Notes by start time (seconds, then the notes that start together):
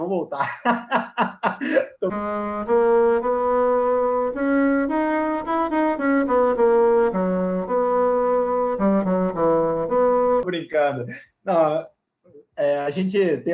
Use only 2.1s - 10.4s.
2.10 G#3
2.66 A#3
3.21 B3
4.34 C#4
4.88 D#4
5.46 E4
5.70 D#4
5.98 C#4
6.27 B3
6.56 A#3
7.12 F#3
7.66 B3
8.78 G3
9.04 F#3
9.34 E3
9.88 B3